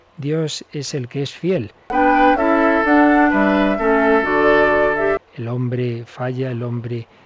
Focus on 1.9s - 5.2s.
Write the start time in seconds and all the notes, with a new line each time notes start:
1.90 B3 D4 B4 G5
2.33 C#4 E4 A4 E5
2.84 D4 F#5
3.30 G3 B4 E5
3.78 A3 C#4 A4
4.22 D3 F#4 D5
4.95 G4 E5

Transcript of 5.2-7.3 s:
El hombre falla, el hombre